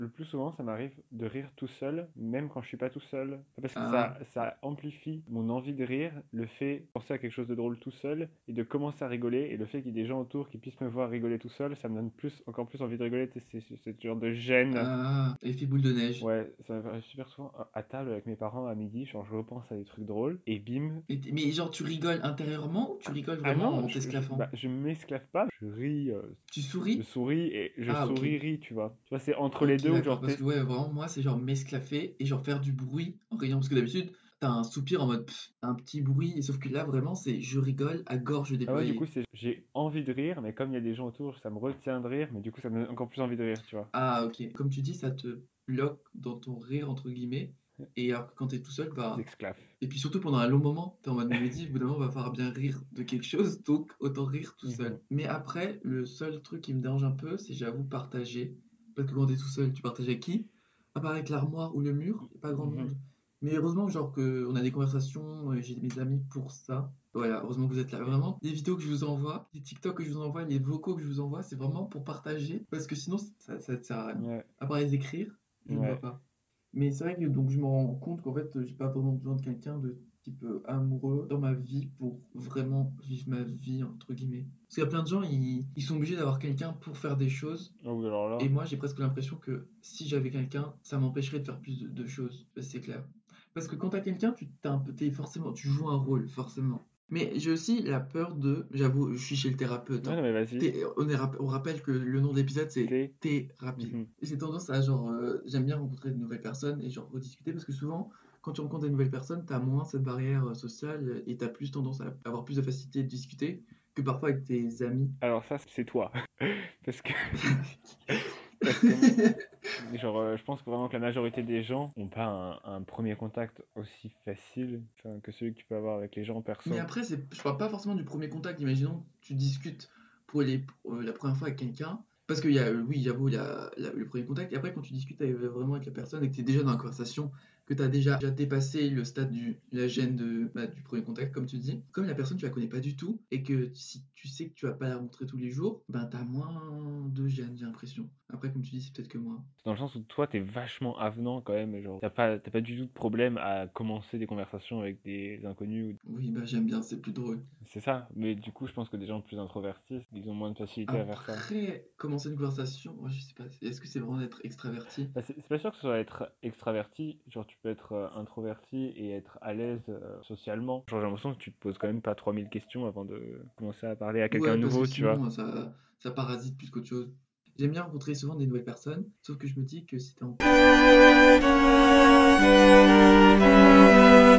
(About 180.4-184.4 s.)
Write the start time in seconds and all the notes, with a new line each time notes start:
180.40 B3 D4 B4 G5
181.40 A#3 C#4 C#5 F#5
182.37 G3 D4 B4
182.87 A#4
183.38 C#4 B4 E5
183.90 B3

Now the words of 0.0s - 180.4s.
Le plus souvent, ça m'arrive de rire tout seul, même quand je suis pas tout seul. Parce que Ah. ça, ça amplifie mon envie de rire, le fait de penser à quelque chose de drôle tout seul et de commencer à rigoler. Et le fait qu'il y ait des gens autour qui puissent me voir rigoler tout seul, ça me donne plus, encore plus envie de rigoler. C'est ce genre de gêne. Ah, effet boule de neige. Ouais, ça m'arrive super souvent à- table avec mes parents à midi. Genre, je repense à des trucs drôles et bim. Et mais genre tu rigoles intérieurement ou tu rigoles Ah vraiment non, en je, je, t'esclaffant? bah, je m'esclaffe pas, je ris, euh, Tu je souris? souris et je Ah, souris, ris, tu vois. Tu vois, c'est entre les deux genre Parce que ouais, vraiment, moi, c'est genre m'esclaffer et genre faire du bruit en riant. Parce que d'habitude, t'as un soupir en mode pff, un petit bruit. Et sauf que là, vraiment, c'est je rigole à gorge Ah ouais, du déployée. coup, c'est j'ai envie de rire, mais comme il y a des gens autour, ça me retient de rire, mais du coup, ça me donne encore plus envie de rire, tu vois. Ah, ok. Comme tu dis, ça te bloque dans ton rire, entre guillemets. Et alors que quand t'es tout seul, bah. Et puis surtout pendant un long moment, t'es en mode mélodie, au bout d'un moment, va falloir bien rire de quelque chose, donc autant rire tout seul. Mhm. Mais après, le seul truc qui me dérange un peu, c'est j'avoue partager. Parce que quand t'es tout seul, tu partages avec qui? À part avec l'armoire ou le mur, pas grand Mhm. monde. Mais heureusement, genre que on a des conversations, euh, j'ai mes amis pour ça. Voilà, heureusement que vous êtes là. Vraiment, les vidéos que je vous envoie, les TikTok que je vous envoie, les vocaux que je vous envoie, c'est vraiment pour partager. Parce que sinon, ça, ça te sert à rien. Ouais. À part les écrire, je ne Ouais. vois pas. Mais c'est vrai que donc je me rends compte qu'en fait, j'ai pas vraiment besoin de quelqu'un de type euh, amoureux dans ma vie pour vraiment vivre ma vie, entre guillemets. Parce qu'il y a plein de gens, ils, ils sont obligés d'avoir quelqu'un pour faire des choses. Oui, alors là. Et moi, j'ai presque l'impression que si j'avais quelqu'un, ça m'empêcherait de faire plus de, de choses. C'est clair. Parce que quand t'as quelqu'un, tu t'as un peu, t'es forcément, tu joues un rôle, forcément. Mais j'ai aussi la peur de, j'avoue, je suis chez le thérapeute. Ouais, hein. non, mais on, est rap- on rappelle que le nom de l'épisode, c'est thérapie. Mhm. J'ai tendance à genre, euh, j'aime bien rencontrer de nouvelles personnes et genre rediscuter parce que souvent, quand tu rencontres des nouvelles personnes, t'as moins cette barrière euh, sociale et t'as plus tendance à avoir plus de facilité de discuter que parfois avec tes amis. Alors, ça, c'est toi. Parce que. Parce que, genre, euh, je pense que vraiment que la majorité des gens n'ont pas un, un premier contact aussi facile que celui que tu peux avoir avec les gens en perso. Mais après, c'est, je parle pas forcément du premier contact. Imaginons que tu discutes pour les, euh, la première fois avec quelqu'un. Parce qu'il y a, euh, oui, j'avoue, il y a la- le premier contact. Et après, quand tu discutes avec- vraiment avec la personne et que tu es déjà dans la conversation, que tu as déjà, déjà dépassé le stade du, la gêne de, bah, du premier contact, comme tu dis, comme la personne, tu la connais pas du tout et que si tu sais que tu vas pas la rencontrer tous les jours, ben tu as moins de gêne, j'ai l'impression. Après, comme tu dis, c'est peut-être que moi. Dans le sens où toi, t'es vachement avenant quand même. Genre, t'as pas, t'as pas du tout de problème à commencer des conversations avec des inconnus. ou- Oui, bah j'aime bien, c'est plus drôle. C'est ça. Mais du coup, je pense que des gens plus introvertis, ils ont moins de facilité à faire ça. Après, commencer une conversation, moi, je sais pas, est-ce que c'est vraiment d'être extraverti? Bah, c'est pas sûr que ce soit être extraverti, genre tu peux être euh, introverti et être à l'aise euh, socialement. Genre j'ai l'impression que tu te poses quand même pas 3000 questions avant de commencer à parler à quelqu'un Ouais, nouveau, que tu vois. ça, ça parasite plus qu'autre chose. J'aime bien rencontrer souvent des nouvelles personnes, sauf que je me dis que si en